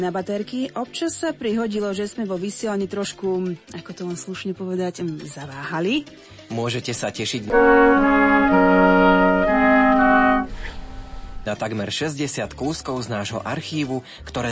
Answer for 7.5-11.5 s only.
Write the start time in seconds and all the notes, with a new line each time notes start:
7.50 A#3 C#4 F#4 C#5
7.95 G#3
8.02 G#4
8.46 F#3 A#4 D#5
9.46 G#3 C4 G#4
9.97 F#4